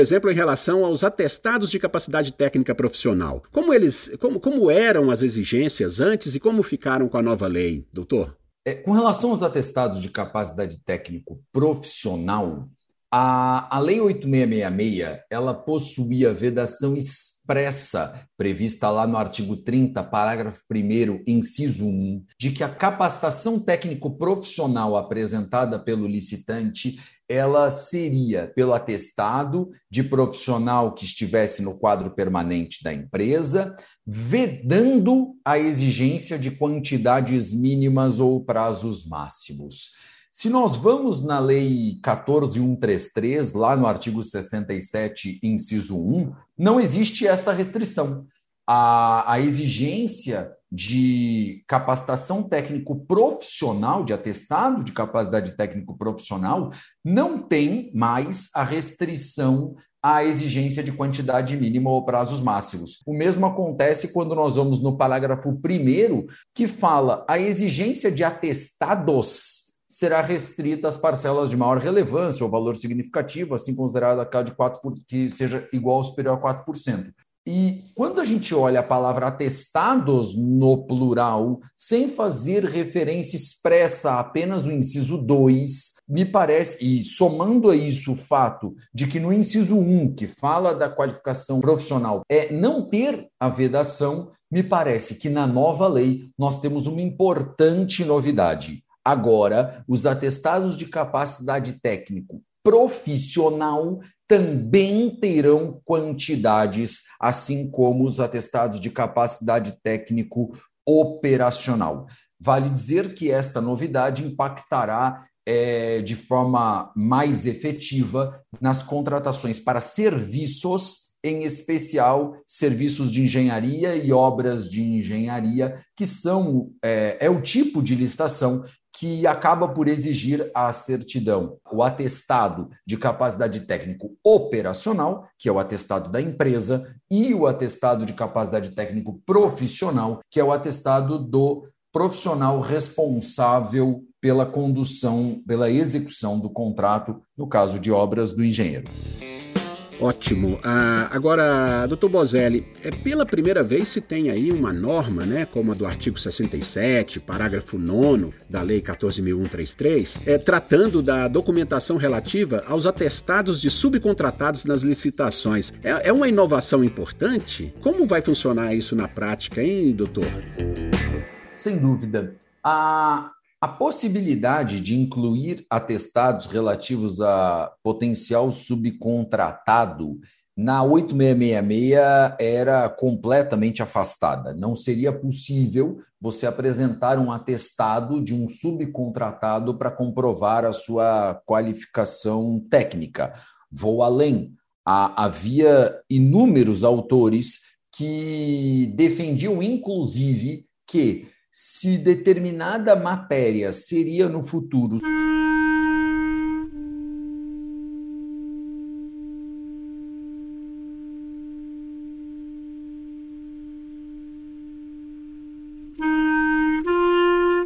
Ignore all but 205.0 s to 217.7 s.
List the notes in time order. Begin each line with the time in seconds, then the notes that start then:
205.00 D#4
206.66 D4
215.98 D#4
216.83 F4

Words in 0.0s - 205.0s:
exemplo, em relação aos atestados de capacidade técnica profissional? Como eles, como, como eram as exigências antes e como ficaram com a nova lei, doutor? É, com relação aos atestados de capacidade técnico profissional, A, a Lei 8666, ela possuía vedação expressa, prevista lá no artigo 30, parágrafo 1 inciso 1, de que a capacitação técnico-profissional apresentada pelo licitante ela seria pelo atestado de profissional que estivesse no quadro permanente da empresa, vedando a exigência de quantidades mínimas ou prazos máximos. Se nós vamos na Lei 14133, lá no artigo 67, inciso 1, não existe esta restrição. A, a exigência de capacitação técnico profissional, de atestado de capacidade técnico profissional, não tem mais a restrição à exigência de quantidade mínima ou prazos máximos. O mesmo acontece quando nós vamos no parágrafo primeiro, que fala a exigência de atestados será restrita às parcelas de maior relevância ou valor significativo, assim considerada aquela de 4 por, que seja igual ou superior a 4%. E quando a gente olha a palavra atestados no plural, sem fazer referência expressa a apenas o inciso 2, me parece, e somando a isso o fato de que no inciso 1, que fala da qualificação profissional, é não ter a vedação, me parece que na nova lei nós temos uma importante novidade. Agora, os atestados de capacidade técnico profissional também terão quantidades, assim como os atestados de capacidade técnico operacional. Vale dizer que esta novidade impactará é, de forma mais efetiva nas contratações para serviços, em especial serviços de engenharia e obras de engenharia, que são é, é o tipo de licitação que acaba por exigir a certidão, o atestado de capacidade técnico operacional, que é o atestado da empresa, e o atestado de capacidade técnico profissional, que é o atestado do profissional responsável pela condução, pela execução do contrato, no caso de obras do engenheiro. Ótimo. Ah, agora, doutor Bozelli, é pela primeira vez se tem aí uma norma, né, como a do artigo 67, parágrafo 9 da Lei 14.133, é, tratando da documentação relativa aos atestados de subcontratados nas licitações. É, é uma inovação importante? Como vai funcionar isso na prática, hein, doutor? Sem dúvida. A, a possibilidade de incluir atestados relativos a potencial subcontratado na 8666 era completamente afastada. Não seria possível você apresentar um atestado de um subcontratado para comprovar a sua qualificação técnica. Vou além. havia inúmeros autores que defendiam, inclusive, que se determinada matéria seria no futuro